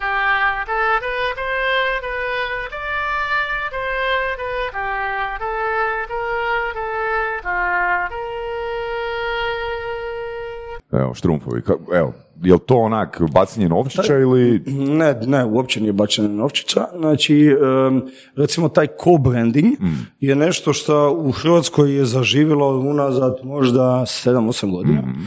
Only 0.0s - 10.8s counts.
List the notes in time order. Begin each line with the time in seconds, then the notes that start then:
0.00 G4
0.67 A4
1.01 B4
1.36 C5
2.02 B4
2.71 D5
3.71 C5
4.37 B4
4.73 G4
5.39 A4
6.09 A#4
6.74 A4
7.43 F4
8.10 A#4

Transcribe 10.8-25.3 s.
Evo, štrumfovi. Evo, je li to onak bacanje novčića ili... Ne, ne, uopće nije bačena novčića. Znači, recimo taj co-branding je nešto što u Hrvatskoj je zaživjelo unazad možda 7-8 godina.